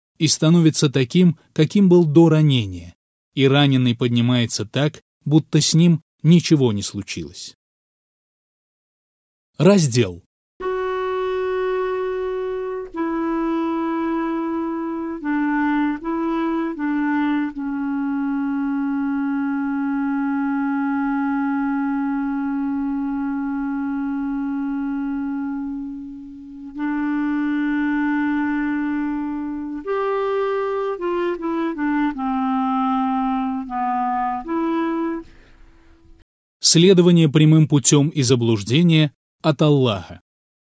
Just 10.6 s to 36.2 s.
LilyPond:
\new Staff \with { instrumentName = "clarinet" } { \time 4/4 \tempo 4 = 78 fis'2. e'4~ | e'2 d'4 e'4 | d'4 cis'2.~ | cis'1~ |
cis'1~ | cis'4 d'2.~ | d'4 g'4. f'8 e'8 d'8 | c'2 b4 e'4 | }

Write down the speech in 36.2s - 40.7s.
Следование прямым путем и заблуждения от Аллаха.